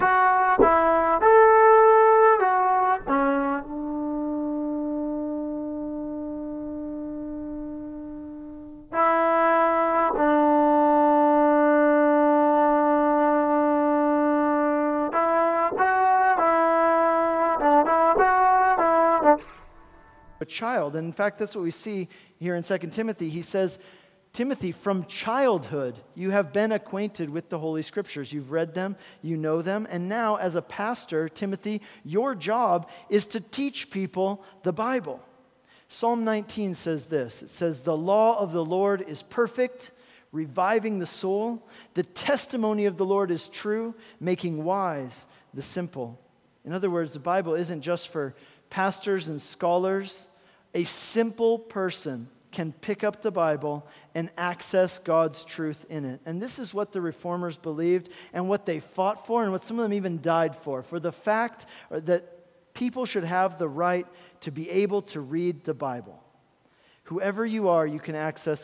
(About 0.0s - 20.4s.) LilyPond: \new Staff \with { instrumentName = "trombone" } { \time 4/4 \tempo 4 = 99 fis'4 e'4 a'2 | fis'4 cis'4 d'2~ | d'1~ | d'2~ d'8. e'4~ e'16~ |
e'8. d'2.~ d'16~ | d'1~ | d'4 e'4 fis'4 e'4~ | e'4 d'8 e'8 fis'4 e'8. d'16 | }